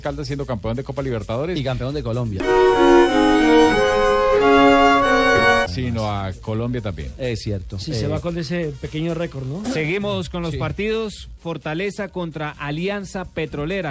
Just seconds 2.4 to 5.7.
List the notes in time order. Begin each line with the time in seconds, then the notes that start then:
2.40 D#4 F#4 A#4 F#5
2.75 C#4 F4
3.06 C4 D#4 G#4
3.38 A#3 A#4
3.72 G#3 G#4 C5
4.39 C#4 C#5 F5
5.02 C4 A#4 F#5
5.37 A#3